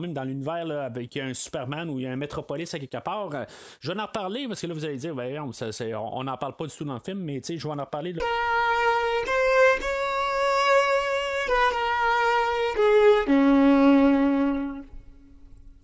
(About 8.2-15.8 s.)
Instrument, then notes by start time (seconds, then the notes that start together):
violin
8.20 A#4
9.26 C5
9.81 C#5
11.48 B4
11.71 A#4
12.76 G#4
13.27 C#4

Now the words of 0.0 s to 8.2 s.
même dans l'univers avec un Superman ou un Metropolis à quelque part. Je vais en reparler parce que là, vous allez dire, on n'en parle pas du tout dans le film, mais je vais en reparler